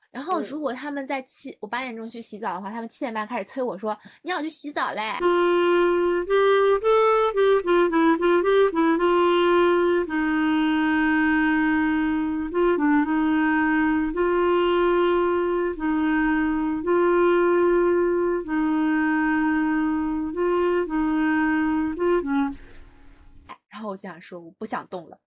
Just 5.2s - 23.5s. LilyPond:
\new Staff \with { instrumentName = "clarinet" } { \time 4/4 \tempo 4 = 111 f'2 g'4 a'4 | g'8 f'8 e'8 f'8 g'8 e'8 f'4~ | f'4 dis'2.~ | dis'4. f'8 d'8 dis'4.~ |
dis'8 f'2. dis'8~ | dis'4. f'2~ f'8~ | f'8 dis'2.~ dis'8 | f'4 dis'2 f'8 cis'8 | }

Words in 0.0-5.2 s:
然后嗯如果他们在七我八点钟去洗澡的话，他们七点半开始催我说你要去洗澡嘞，